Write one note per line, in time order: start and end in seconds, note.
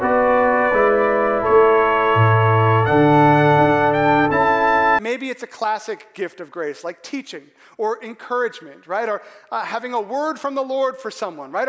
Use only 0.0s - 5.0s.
0.00 0.72 B3
0.00 0.71 F#4
0.00 1.42 B4
0.00 1.44 D5
0.72 1.43 G#3
0.72 2.85 E4
1.42 4.99 A4
1.42 2.85 C#5
1.48 2.15 A3
2.15 2.86 A2
2.85 3.58 D3
2.85 4.28 D4
2.85 3.92 F#5
3.58 4.29 D4
3.93 4.28 G5
4.30 4.99 C#4
4.30 4.99 E4
4.30 4.99 A5